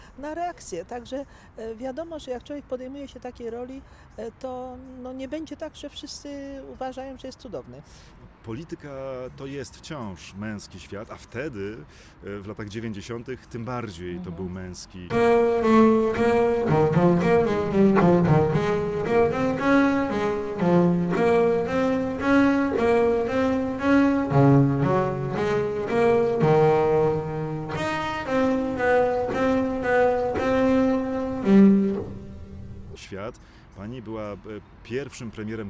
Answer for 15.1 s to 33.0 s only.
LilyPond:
\new Staff \with { instrumentName = "double bass" } { \time 4/4 \tempo 4 = 114 ais4 a4 ais4 dis8 f8 | ais8 gis8 g8 f8 dis8 gis4 ais8 | c'8 cis'4 gis4 f4 ais8~ | ais8 c'4 cis'4 ais4 c'8~ |
c'8 cis'4 cis4 fis4 gis8~ | gis8 ais4 dis2~ dis8 | dis'4 c'4 b4 c'4 | b4 c'2 g4 | }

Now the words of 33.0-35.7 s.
świat. Pani była e, pierwszym premierem